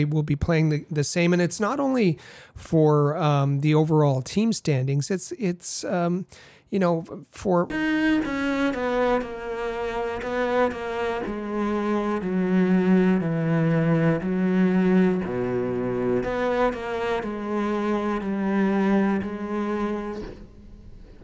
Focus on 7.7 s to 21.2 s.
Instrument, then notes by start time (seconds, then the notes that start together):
cello
7.70 D#4
8.25 C#4
8.73 B3
9.21 A#3
10.22 B3
10.71 A#3
11.26 G#3
12.21 F#3
13.20 E3
14.21 F#3
15.25 B2
16.23 B3
16.73 A#3
17.23 G#3
18.20 G3
19.21 G#3